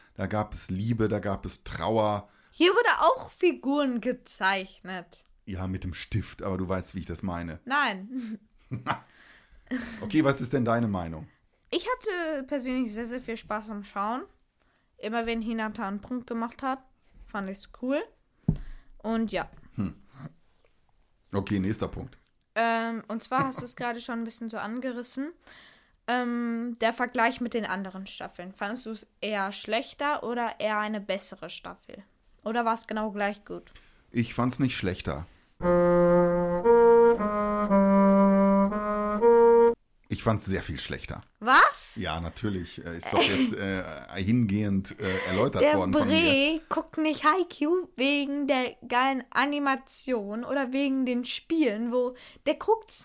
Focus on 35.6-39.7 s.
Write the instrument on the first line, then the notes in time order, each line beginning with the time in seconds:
bassoon
35.61 F3
36.63 A#3
37.18 G#3
37.68 G3
38.69 G#3
39.19 A#3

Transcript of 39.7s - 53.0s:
Ich fand es sehr viel schlechter. Was? Ja, natürlich. Ist doch jetzt äh, hingehend äh, erläutert Der worden mir. Bre guckt nicht Haikyuu wegen der geilen Animation oder wegen den Spielen, wo der guckt's